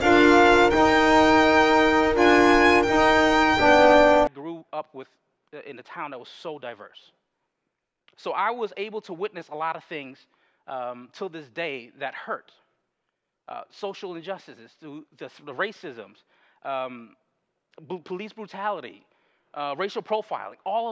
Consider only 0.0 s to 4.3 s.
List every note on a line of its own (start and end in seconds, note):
0.00 0.72 D4
0.00 0.70 F4
0.00 3.58 A#4
0.00 0.70 F5
0.70 2.13 D#4
0.70 2.15 D#4
0.70 2.13 G5
2.13 2.87 D4
2.13 2.84 F4
2.13 2.82 G#5
2.82 3.57 D#4
2.82 3.58 D#4
2.82 4.25 G5
3.57 4.27 B3
3.57 4.27 D4
3.57 4.27 D5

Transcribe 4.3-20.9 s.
grew up with, uh, in a town that was so diverse. So I was able to witness a lot of things um, till this day that hurt. Uh, social injustices, the, the, the racisms, um, b- police brutality, uh, racial profiling, all